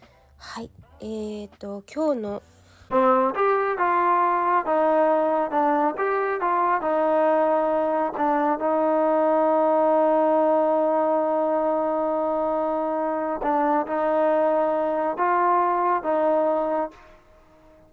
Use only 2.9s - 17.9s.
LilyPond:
\new Staff \with { instrumentName = "trombone" } { \time 4/4 \tempo 4 = 137 c'4 g'4 f'2 | dis'2 d'4 g'4 | f'4 dis'2. | d'4 dis'2.~ |
dis'1~ | dis'1 | d'4 dis'2. | f'2 dis'2 | }